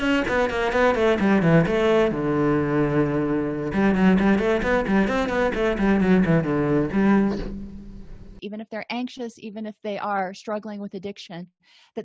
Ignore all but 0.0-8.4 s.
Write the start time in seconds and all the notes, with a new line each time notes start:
0.00 C#4
0.28 B3
0.49 A#3
0.72 B3
0.95 A3
1.20 G3
1.42 E3
1.66 A3
2.11 D3
3.73 G3
3.95 F#3
4.19 G3
4.38 A3
4.62 B3
4.87 G3
5.07 C4
5.29 B3
5.54 A3
5.78 G3
6.00 F#3
6.25 E3
6.43 D3
6.92 G3